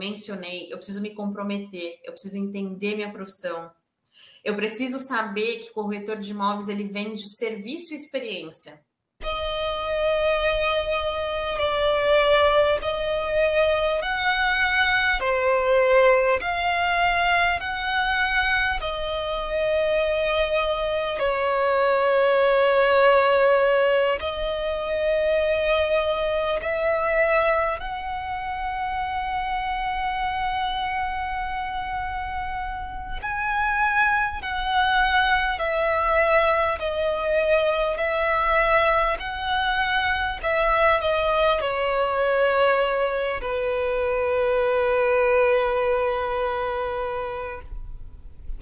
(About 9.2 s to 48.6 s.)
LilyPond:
\new Staff \with { instrumentName = "violin" } { \time 4/4 \tempo 4 = 50 dis''2 d''4 dis''4 | fis''4 c''4 f''4 fis''4 | dis''2 cis''2~ | cis''8 dis''2 e''4 fis''8~ |
fis''1 | gis''4 fis''4 e''4 dis''4 | e''4 fis''4 e''8 dis''8 cis''4~ | cis''8 b'2.~ b'8 | }